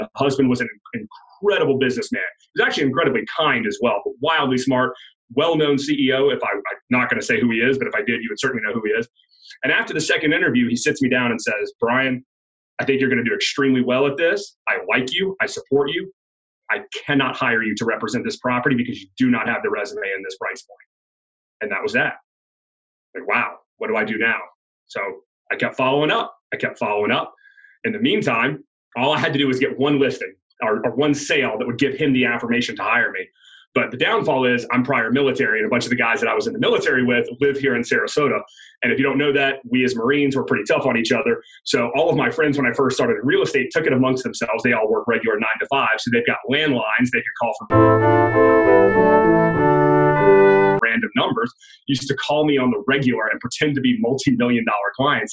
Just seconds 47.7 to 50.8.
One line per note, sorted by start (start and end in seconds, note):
47.70 48.33 A2
47.70 48.00 C4
47.70 48.01 E4
47.70 50.14 A4
48.00 48.31 D4
48.00 48.30 F4
48.30 48.63 A3
48.30 48.63 C4
48.30 48.92 E4
48.63 48.94 G3
48.63 48.91 B3
48.91 49.23 F#3
48.91 49.53 A3
48.91 49.24 D4
49.23 49.54 E3
49.23 49.54 E4
49.54 50.17 D3
49.54 50.79 D4
49.54 50.16 F#4
50.14 50.79 G3
50.14 50.76 B4
50.21 50.79 G4